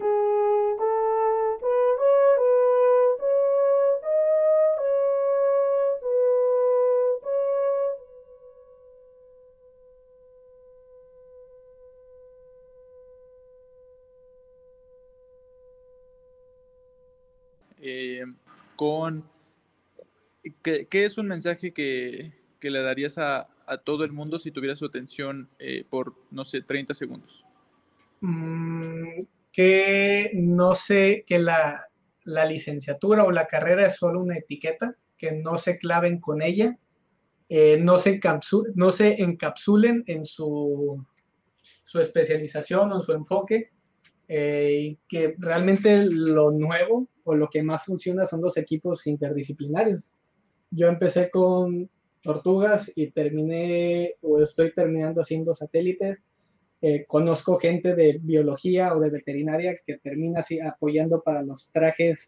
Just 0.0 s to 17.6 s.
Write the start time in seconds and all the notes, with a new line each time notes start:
0.00 G#4
0.78 A4
1.62 B4
1.97 C#5
2.37 B4
3.19 C#5
4.02 D#5
4.77 C#5
6.01 B4
7.22 C#5
7.98 B4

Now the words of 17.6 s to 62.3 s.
eh, con ¿qué, ¿qué, es un mensaje que, que le darías a, a, todo el mundo si tuviera su atención por, no sé, 30 segundos? Mm, que no sé, que la, la, licenciatura o la carrera es solo una etiqueta, que no se claven con ella, no, se no se encapsulen en su, su especialización o en su enfoque, eh, que realmente lo nuevo o lo que más funciona son los equipos interdisciplinarios. Yo empecé con tortugas y terminé o estoy terminando haciendo satélites eh, conozco gente de biología o de veterinaria que termina así apoyando para los trajes